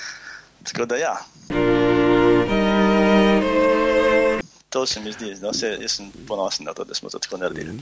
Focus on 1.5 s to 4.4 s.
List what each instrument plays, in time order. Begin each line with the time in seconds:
1.50 cello A#2, viola D4, violin F4 A#4
2.45 cello G3, viola D#4, violin A#4 D#5
3.40 cello A3, violin C5
3.46 violin C5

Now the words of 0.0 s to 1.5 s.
Tako da ja.